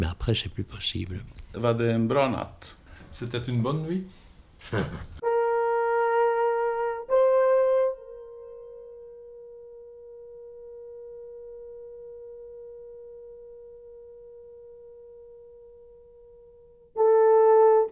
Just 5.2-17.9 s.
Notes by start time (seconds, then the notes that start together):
5.22 A#4
7.08 C5
7.97 A#4
16.96 A4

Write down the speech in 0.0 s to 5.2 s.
après, c'est plus possible. C'était une bonne nuit